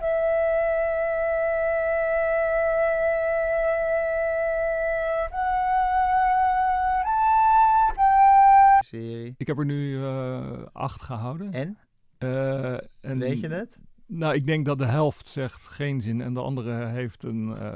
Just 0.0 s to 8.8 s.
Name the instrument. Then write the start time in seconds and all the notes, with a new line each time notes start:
flute
0.00 E5
5.30 F#5
7.03 A5
7.96 G5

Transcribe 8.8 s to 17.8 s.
serie? Ik heb er nu eh, acht gehouden. En? Eh, en Weet je het? Nou, ik denk dat de helft zegt geen zin en de andere heeft een